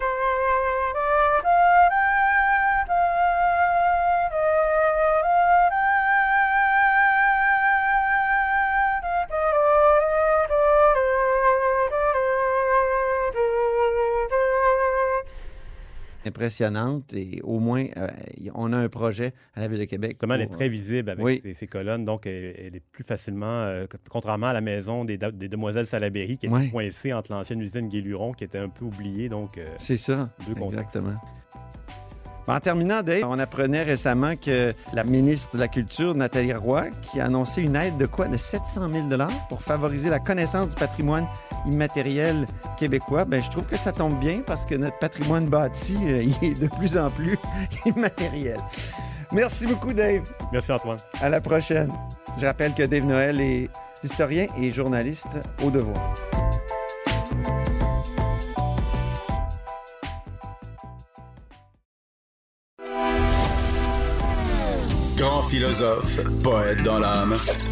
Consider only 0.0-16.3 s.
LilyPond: \new Staff \with { instrumentName = "flute" } { \time 4/4 \tempo 4 = 126 c''2 d''4 f''4 | g''2 f''2~ | f''4 dis''2 f''4 | g''1~ |
g''2. f''8 dis''8 | d''4 dis''4 d''4 c''4~ | c''4 d''8 c''2~ c''8 | ais'2 c''2 | }